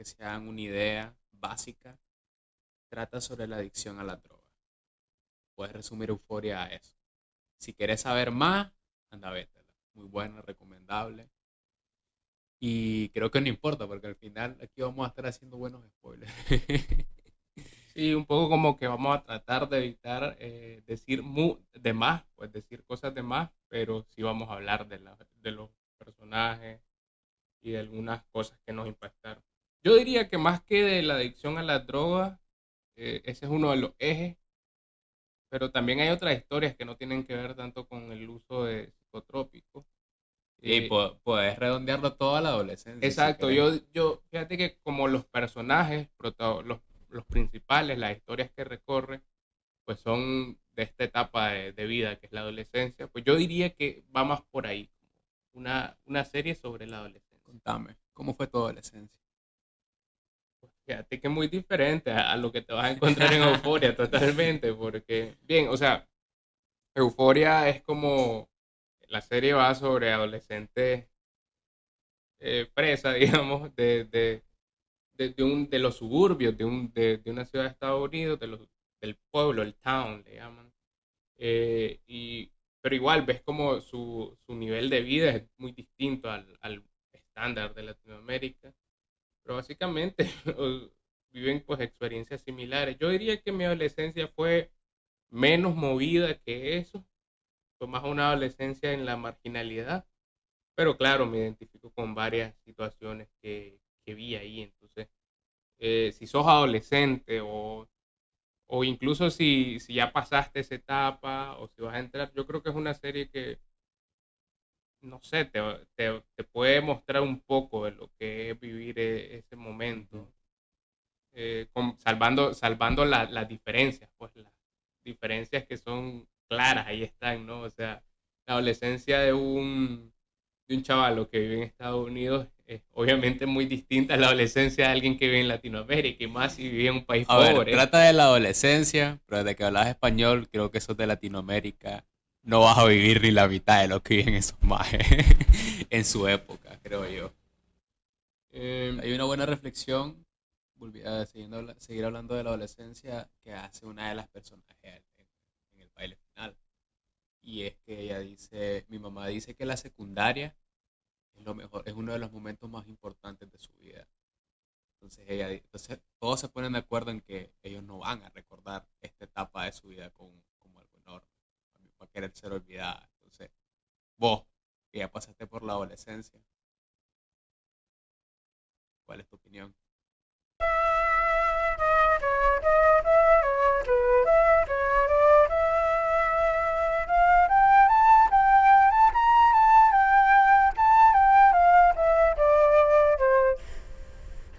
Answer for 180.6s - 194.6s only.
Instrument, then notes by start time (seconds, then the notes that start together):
flute
180.60 E5
181.78 D#5
182.21 C#5
182.62 D#5
183.03 E5
183.42 C#5
183.86 B4
184.25 E5
184.67 C#5
185.07 D5
185.48 E5
187.07 F5
187.48 G5
187.88 A5
188.30 G5
188.90 A5
189.13 A#5
189.53 A5
189.91 G5
190.76 A5
191.13 G5
191.53 F5
191.95 E5
192.37 D5
193.17 C5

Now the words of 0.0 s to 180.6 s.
se hagan una idea básica, trata sobre la adicción a la droga. Puedes resumir Euforia a eso. Si quieres saber más, anda vétela. Muy buena, recomendable. Y creo que no importa, porque al final aquí vamos a estar haciendo buenos spoilers. Sí, un poco como que vamos a tratar de evitar eh, decir de más, pues decir cosas de más, pero sí vamos a hablar de, la, de los personajes y de algunas cosas que nos impactaron. Yo diría que más que de la adicción a la droga, eh, ese es uno de los ejes, pero también hay otras historias que no tienen que ver tanto con el uso de psicotrópicos. Y eh, puedes redondearlo toda la adolescencia. Exacto, yo, yo, fíjate que como los personajes, los los principales, las historias que recorre, pues son de esta etapa de, vida que es la adolescencia, pues yo diría que va más por ahí, una, una serie sobre la adolescencia. Contame, ¿cómo fue tu adolescencia? Pues fíjate que es muy diferente a, lo que te vas a encontrar en Euforia, totalmente, porque, bien, o sea, Euforia es como, la serie va sobre adolescentes eh, presa, digamos, de, de, un, de los suburbios de, un, de, una ciudad de Estados Unidos, de del pueblo, el town, le llaman. Eh, y, pero igual ves como su, su, nivel de vida es muy distinto al, al estándar de Latinoamérica. Pero básicamente viven pues experiencias similares. Yo diría que mi adolescencia fue menos movida que eso. Fue más una adolescencia en la marginalidad. Pero claro, me identifico con varias situaciones que, que vi ahí. Entonces, eh, si sos adolescente o, o incluso si, si, ya pasaste esa etapa o si vas a entrar, yo creo que es una serie que, no sé, te, te, te puede mostrar un poco de lo que es vivir e, ese momento. Eh, salvando salvando las diferencias, pues las diferencias que son claras, ahí están, ¿no? O sea, la adolescencia de un, de un chavalo que vive en Estados Unidos es obviamente muy distinta a la adolescencia de alguien que vive en Latinoamérica y más si vive en un país pobre. trata de la adolescencia, pero de que hablas español, creo que eso de Latinoamérica. No vas a vivir ni la mitad de lo que viven esos majes en su época, creo yo. Em, hay una buena reflexión, volví a seguir hablando de la adolescencia, que hace una de las personajes en el baile final. Y es que ella dice, mi mamá dice que la secundaria es lo mejor, es uno de los momentos más importantes de su vida. Entonces, ella, entonces todos se ponen de acuerdo en que ellos no van a recordar esta etapa de su vida como, como algo enorme. Va a querer ser olvidada. Entonces, vos, que ya pasaste por la adolescencia, ¿cuál es tu opinión?